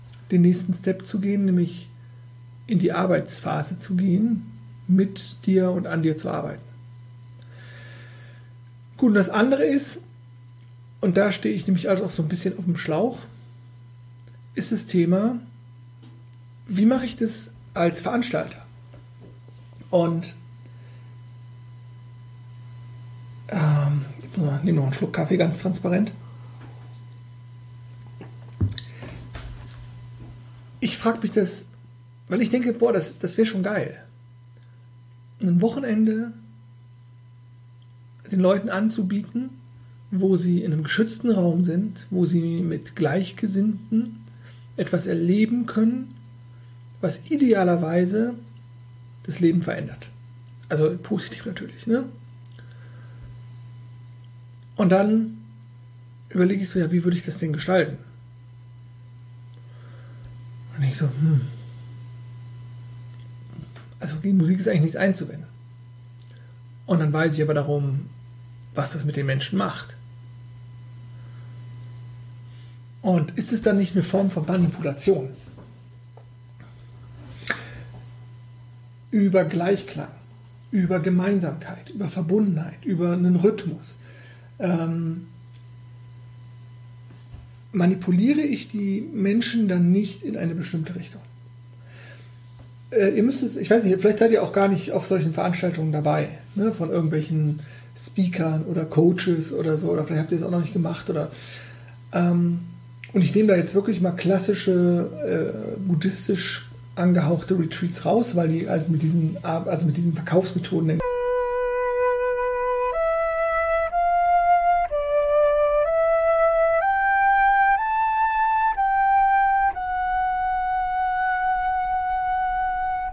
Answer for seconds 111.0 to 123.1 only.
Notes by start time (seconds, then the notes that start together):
111.00 B4
112.92 E5
113.90 F5
114.90 D5
115.85 E5
116.80 G5
117.77 A5
118.76 G5
119.73 F#5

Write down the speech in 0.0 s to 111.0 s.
den nächsten Step zu gehen, nämlich in die Arbeitsphase zu gehen, mit dir und an dir zu arbeiten. Gut, und das andere ist, und da stehe ich nämlich also auch so ein bisschen auf dem Schlauch, ist das Thema, wie mache ich das als Veranstalter? Und ähm, ich nehme noch einen Schluck Kaffee, ganz transparent. Ich frage mich das, weil ich denke, boah, das, das wäre schon geil. Ein Wochenende den Leuten anzubieten, wo sie in einem geschützten Raum sind, wo sie mit Gleichgesinnten etwas erleben können, was idealerweise das Leben verändert. Also positiv natürlich, ne? Und dann überlege ich so, ja, wie würde ich das denn gestalten? Und ich so, hm. Also gegen Musik ist eigentlich nichts einzuwenden. Und dann weiß ich aber darum, was das mit den Menschen macht. Und ist es dann nicht eine Form von Manipulation? Über Gleichklang, über Gemeinsamkeit, über Verbundenheit, über einen Rhythmus. Ähm, manipuliere ich die Menschen dann nicht in eine bestimmte Richtung? Äh, ihr müsst es, ich weiß nicht, vielleicht seid ihr auch gar nicht auf solchen Veranstaltungen dabei, ne, von irgendwelchen Speakern oder Coaches oder so, oder vielleicht habt ihr es auch noch nicht gemacht oder ähm, und ich nehme da jetzt wirklich mal klassische äh, buddhistisch angehauchte Retreats raus, weil die halt mit diesen, also mit diesen Verkaufsmethoden, nenne